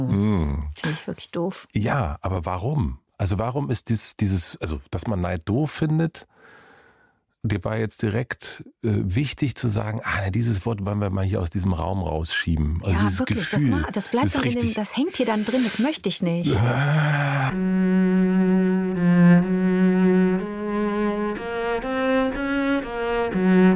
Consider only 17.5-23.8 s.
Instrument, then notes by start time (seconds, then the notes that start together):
cello
17.50 F#3
18.95 F3
19.42 F#3
20.39 G#3
21.37 A#3
21.82 C4
22.35 C#4
22.82 A#3
23.33 F#3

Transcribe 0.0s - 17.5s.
mm. finde ich wirklich doof. Ja, aber warum? Also warum ist dies, dieses, also dass man Neid doof findet, dir war jetzt direkt äh, wichtig zu sagen, ah, na, dieses Wort wollen wir mal hier aus diesem Raum rausschieben. Also ja, wirklich, Gefühl, das, das bleibt das, dann in dem, das hängt hier dann drin, das möchte ich nicht. Ah.